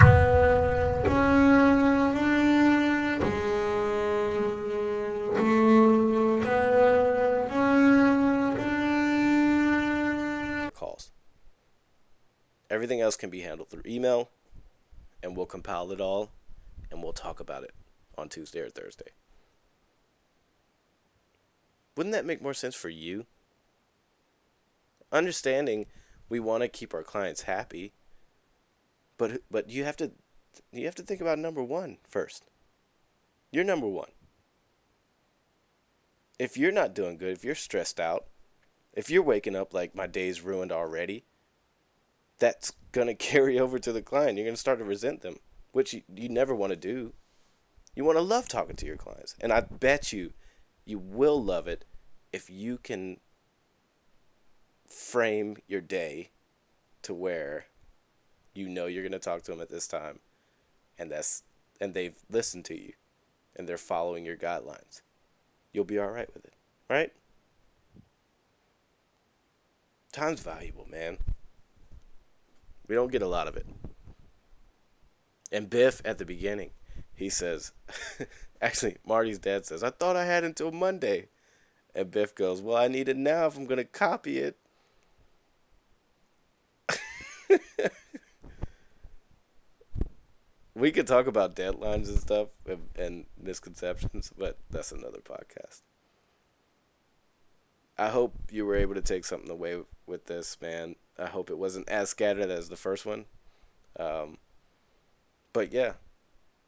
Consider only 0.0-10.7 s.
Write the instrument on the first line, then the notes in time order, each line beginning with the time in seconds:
double bass
0.00 B3
1.07 C#4
2.13 D4
3.22 G#3
5.37 A3
6.43 B3
7.49 C#4
8.57 D4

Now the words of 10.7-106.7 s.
calls. Everything else can be handled through email, and we'll compile it all and we'll talk about it on Tuesday or Thursday. Wouldn't that make more sense for you? Understanding we want to keep our clients happy, but but you have to you have to think about number 1 first. You're number 1. If you're not doing good, if you're stressed out, if you're waking up like my day's ruined already, that's going to carry over to the client. You're going to start to resent them, which you, you never want to do. You want to love talking to your clients. And I bet you, you will love it if you can frame your day to where you know you're going to talk to them at this time and that's and they've listened to you and they're following your guidelines you'll be all right with it right? Time's valuable man. We don't get a lot of it. And biff at the beginning he says actually marty's dad says i thought i had until monday and biff goes well i need it now if i'm going to copy it we could talk about deadlines and stuff and, and, misconceptions, but that's another podcast. I hope you were able to take something away with this, man. I hope it wasn't as scattered as the first one. Um, but yeah.